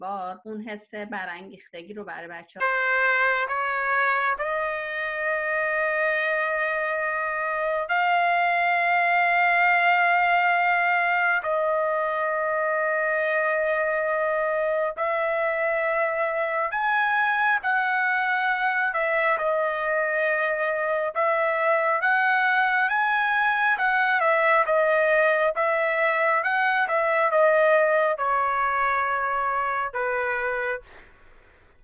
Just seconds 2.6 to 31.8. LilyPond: \new Staff \with { instrumentName = "trumpet" } { \time 4/4 \tempo 4 = 68 c''4 cis''4 dis''2~ | dis''2 f''2~ | f''2 dis''2~ | dis''2 e''2 |
gis''4 fis''4. e''8 dis''4~ | dis''4 e''4 fis''4 gis''4 | fis''8 e''8 dis''4 e''4 fis''8 e''8 | dis''4 cis''2 b'4 | }